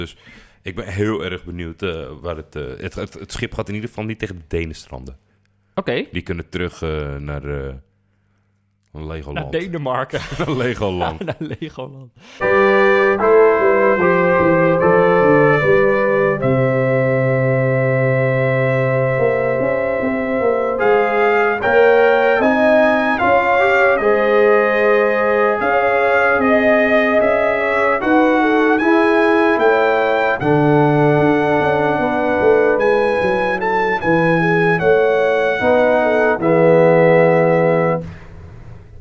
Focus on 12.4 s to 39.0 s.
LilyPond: <<
  \new Staff \with { instrumentName = "trumpet" } { \time 4/4 \tempo 4 = 75 d''4 c''2 d''4~ | d''4 e''2.~ | e''2~ e''8 f''4 g''8~ | g''8 gis''4 f''4 dis''4.~ |
dis''8 f''4 dis''4 e''4 fis''8~ | fis''8 gis''4 g''4 fis''4.~ | fis''4. gis''4 a''8 gis''4 | fis''2 e''2 | }
  \new Staff \with { instrumentName = "horn" } { \time 4/4 b'4 a'8 b'8 c''2 | b'4 c''2.~ | c''2.~ c''8 cis''8~ | cis''8 dis''4 cis''4 c''4.~ |
c''8 cis''4 dis''4. cis''8 b'8 | a'8 gis'4 cis''4 a'4.~ | a'8 b'2 a'8 b'8 gis'8 | cis''4 b'8 a'8 gis'2 | }
  \new Staff \with { instrumentName = "trombone" } { \time 4/4 g'4 e'4 g'4 a'4 | g'1~ | g'2~ g'8 gis'4 ais'8~ | ais'8 dis'4 f'8 g'8 gis'4.~ |
gis'2.~ gis'8 fis'8~ | fis'8 e'2 d'4.~ | d'4. e'2~ e'8~ | e'4 dis'4 b2 | }
  \new Staff \with { instrumentName = "tuba" } { \time 4/4 g4 a8 g8 f8 e8 f8 d8 | g4 c2.~ | c8 ais8 cis'8 c'8 ais8 gis4 ais8~ | ais8 c'4 cis'4 gis4.~ |
gis8 cis'4 c'4 cis'4 dis'8~ | dis'8 e'4 a4 d4 d'8 | cis'8 b8 a8 gis8 fis4 e4 | a4 b4 e2 | }
>>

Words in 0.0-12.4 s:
Dus ik ben heel erg benieuwd eh, waar het, eh, het, het... Het schip gaat in ieder geval niet tegen de Denen stranden. Oké, Die kunnen terug eh, naar Legoland. naar Denemarken. Naar Legoland. naar Legoland.